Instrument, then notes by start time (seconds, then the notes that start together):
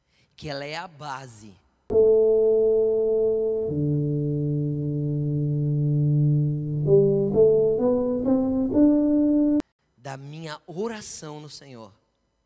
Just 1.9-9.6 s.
tuba
1.90 A3
3.68 D3
6.86 G3
7.33 A3
7.78 B3
8.25 C4
8.73 D4